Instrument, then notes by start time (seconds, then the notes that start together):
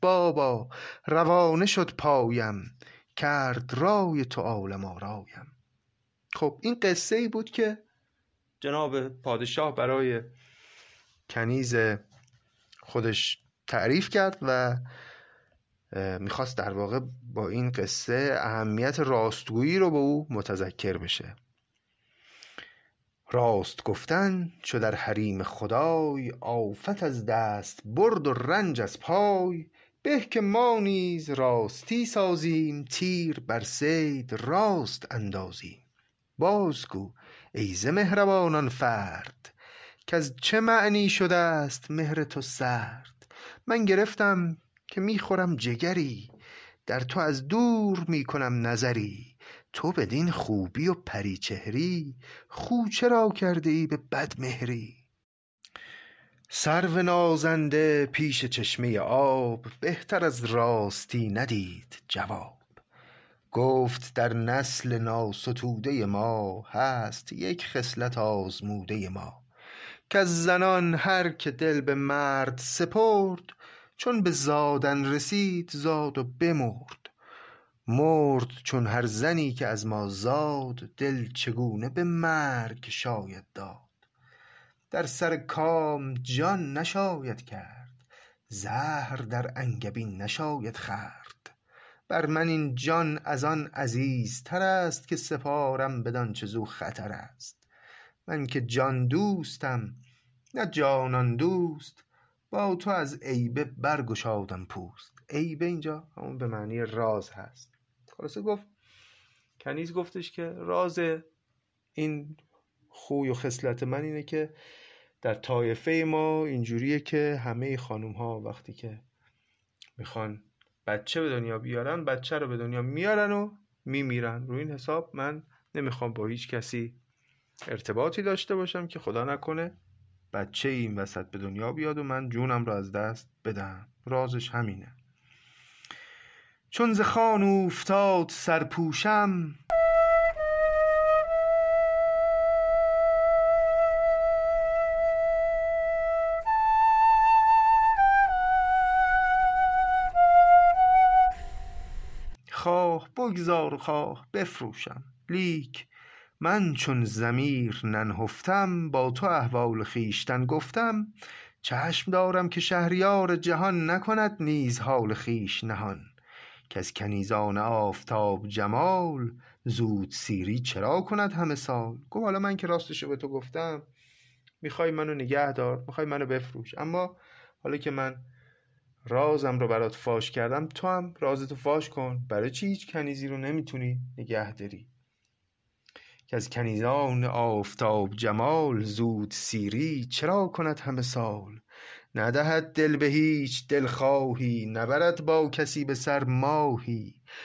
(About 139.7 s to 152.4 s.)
flute
139.70 E5
140.35 D#5
141.22 E5
146.44 A5
147.96 G5
148.27 F#5
150.13 F5
150.72 F#5